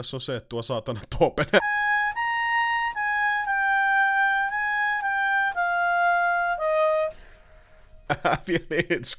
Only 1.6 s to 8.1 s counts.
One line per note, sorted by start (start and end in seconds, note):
1.60 2.12 G#5
2.15 2.93 A#5
2.94 3.45 G#5
3.45 4.49 G5
4.49 5.01 G#5
5.01 5.53 G5
5.54 6.57 F5
6.57 7.09 D#5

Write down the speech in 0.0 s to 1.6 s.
tässä on se, että tuo saatana Topen